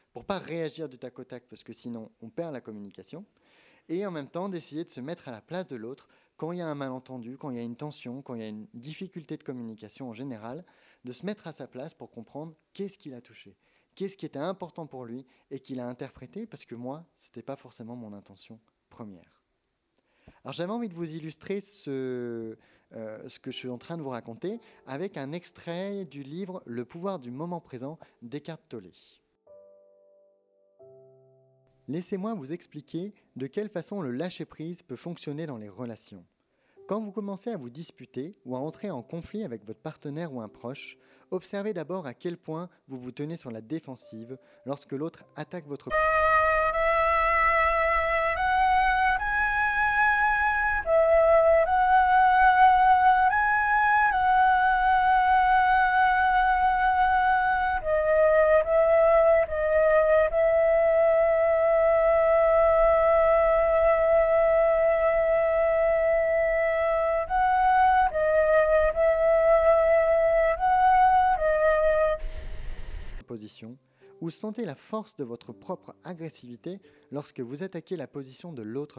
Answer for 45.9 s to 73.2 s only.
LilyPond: \new Staff \with { instrumentName = "flute" } { \time 4/4 \tempo 4 = 73 dis''4 e''2 fis''4 | gis''2 e''4 fis''4~ | fis''4 gis''4 fis''2~ | fis''2~ fis''8 dis''4 e''8~ |
e''8 dis''4 e''2~ e''8~ | e''1~ | e''2 fis''4 dis''4 | e''2 fis''4 dis''4 | }